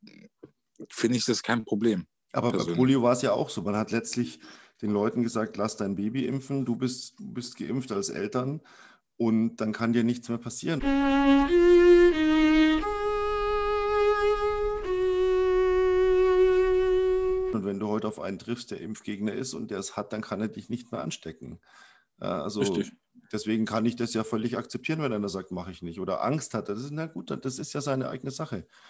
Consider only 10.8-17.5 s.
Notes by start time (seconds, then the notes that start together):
10.82 C#4
11.48 F4
12.12 D#4
12.81 G#4
14.84 F#4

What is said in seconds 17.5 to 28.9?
Und wenn du heute auf einen triffst, der Impfgegner ist und der es hat, dann kann er dich nicht mehr anstecken. Also Richtig. Deswegen kann ich das ja völlig akzeptieren, wenn einer sagt, mache ich nicht oder Angst hat. Das ist na gut, das ist ja seine eigene Sache.